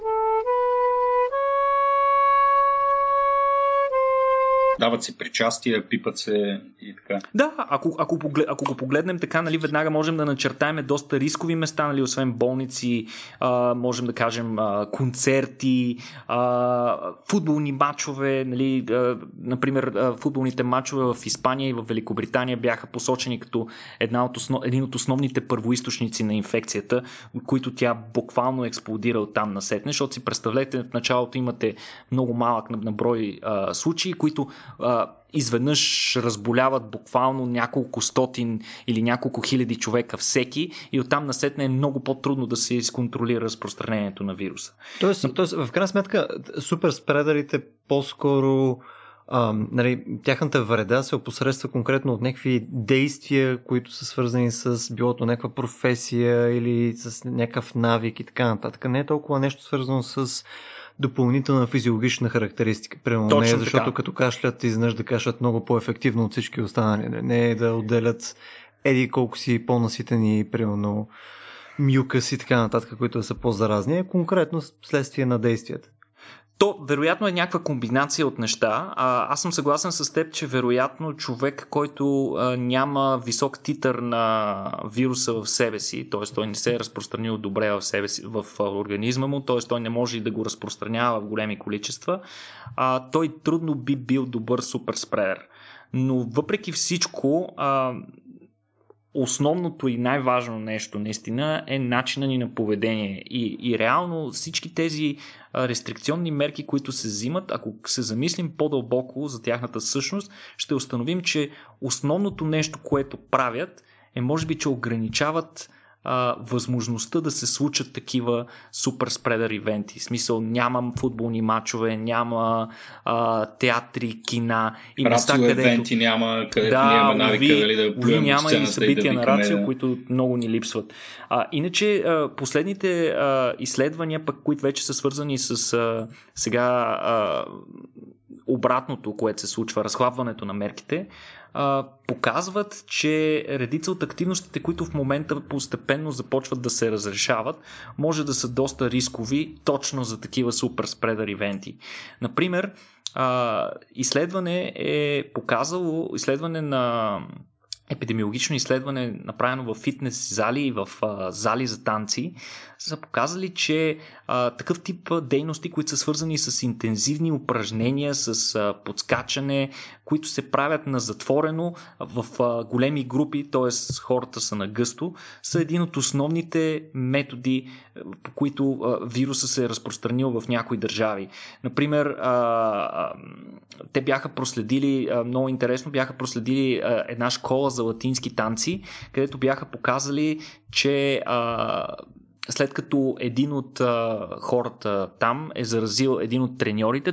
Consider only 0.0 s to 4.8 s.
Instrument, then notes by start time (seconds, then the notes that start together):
saxophone
0.00 A4
0.43 B4
1.29 C#5
3.90 C5